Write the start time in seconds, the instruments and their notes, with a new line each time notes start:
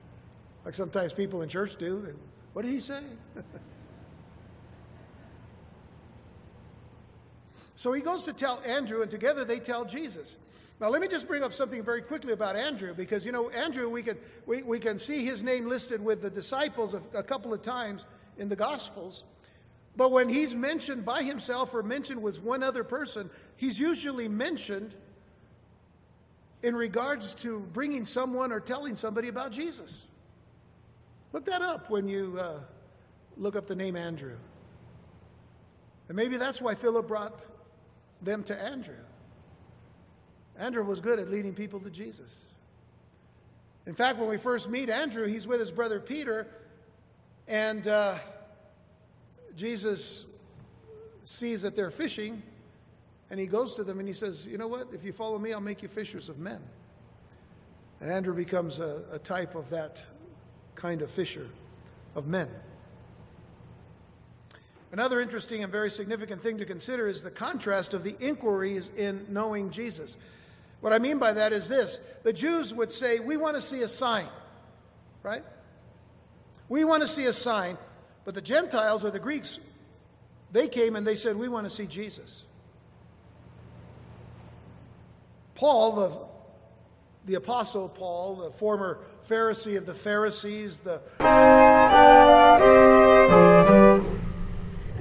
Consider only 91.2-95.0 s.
91.20 double bass C4, trombone D#4, violin C5, flute G#5
91.89 double bass B3, trombone D4, violin D5, flute G5
92.26 flute F5
92.58 double bass C4, trombone G4, violin C5, flute D#5
93.28 double bass F3, trombone G#4, flute D5
93.63 double bass G3, trombone G4, violin B4